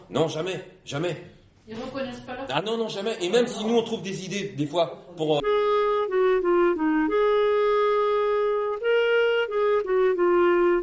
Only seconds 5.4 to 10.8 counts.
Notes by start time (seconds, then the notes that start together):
5.40 G#4
6.08 F#4
6.41 F4
6.75 D#4
7.08 G#4
8.80 A#4
9.48 G#4
9.84 F#4
10.15 F4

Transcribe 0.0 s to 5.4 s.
Non, jamais, jamais. Ils reconnaissent pas leur Ah non, non, jamais. Et même si nous on trouve des idées, des fois, pour...